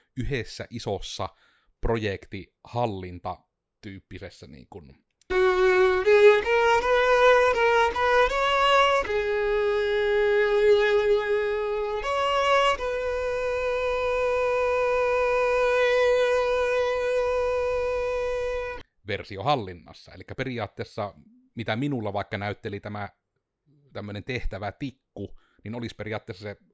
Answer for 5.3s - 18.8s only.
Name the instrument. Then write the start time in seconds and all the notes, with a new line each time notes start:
violin
5.30 F#4
6.04 G#4
6.44 A#4
6.81 B4
7.53 A#4
7.94 B4
8.29 C#5
9.06 G#4
12.02 C#5
12.78 B4